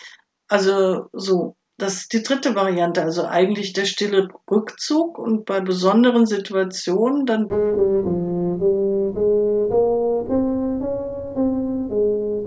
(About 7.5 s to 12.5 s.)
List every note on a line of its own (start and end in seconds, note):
7.50 7.76 G#3
7.76 8.04 G3
8.05 8.59 F3
8.59 9.14 G3
9.15 9.70 G#3
9.70 10.25 A#3
10.28 10.80 C4
10.80 11.35 C#4
11.35 11.89 C4
11.89 12.44 G#3